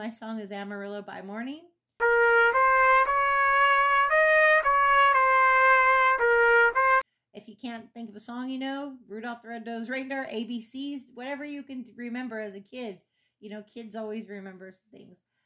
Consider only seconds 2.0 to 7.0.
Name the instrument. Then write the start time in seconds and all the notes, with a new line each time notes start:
trumpet
2.00 A#4
2.53 C5
3.06 C#5
4.09 D#5
4.63 C#5
5.13 C5
6.19 A#4
6.75 C5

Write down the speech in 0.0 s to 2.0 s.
My song is Amarillo by Morning.